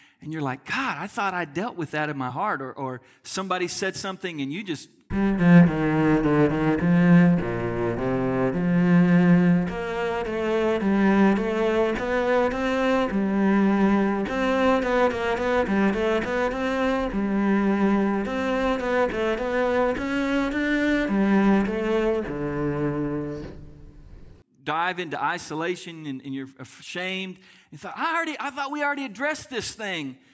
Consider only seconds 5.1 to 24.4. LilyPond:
\new Staff \with { instrumentName = "cello" } { \time 4/4 \tempo 4 = 105 g8 f8 dis4 d8 dis8 f4 | ais,4 c4 f2 | ais4 a4 g4 a4 | b4 c'4 g2 |
c'4 b8 ais8 b8 g8 a8 b8 | c'4 g2 c'4 | b8 a8 b4 cis'4 d'4 | g4 a4 d2 | }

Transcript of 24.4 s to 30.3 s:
dive into isolation and, and, you're ashamed. You thought, I already, I thought we already addressed this thing.